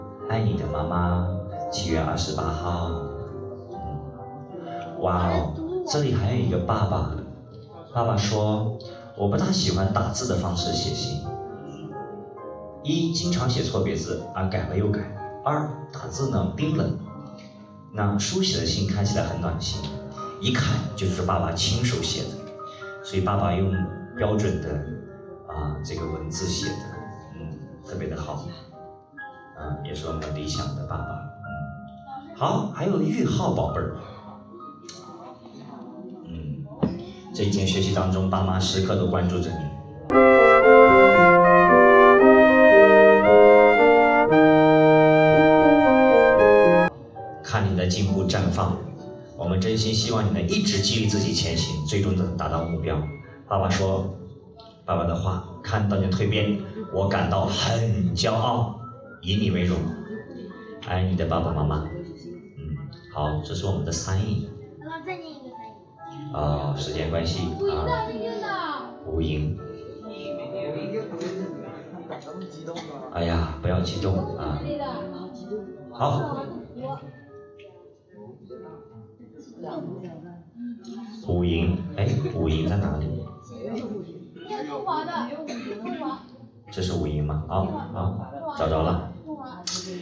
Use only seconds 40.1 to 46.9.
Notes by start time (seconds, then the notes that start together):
40.10 C4 G4 C5 E5
40.37 A#3
40.62 A3 C4 F5
40.88 G3
41.12 F3 F4
41.43 D#5
41.67 B3 G4 D5
42.19 C4 D#4 D#5
42.46 C5
42.70 G3 A#4
43.22 G#3 C5 F5
43.76 A#3 D4 A#4
44.27 D#3 D#4 G5
45.34 D#4
45.61 D4
45.83 C4 C5
46.10 A#3
46.37 G#3 G#5
46.63 F3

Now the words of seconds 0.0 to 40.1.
爱你的妈妈。七月二十八号。嗯，哇哦。这里还有一个爸爸，爸爸说我不大喜欢打字的方式写信，一经常写错别字啊，改了又改；二打字呢冰冷，那书写的信看起来很暖心，一看就是爸爸亲手写的，所以爸爸用标准的啊这个文字写的，嗯，特别的好，啊，也是我们理想的爸爸，好，还有玉浩宝贝儿。这一天学习当中，爸妈时刻都关注着你，